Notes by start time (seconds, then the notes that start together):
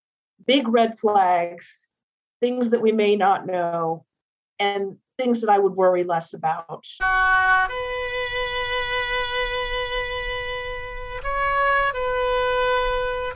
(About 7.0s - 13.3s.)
7.00 F#4
7.68 B4
11.23 C#5
11.93 B4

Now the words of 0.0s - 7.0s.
big red flags, things that we may not know, and things that I would worry less about.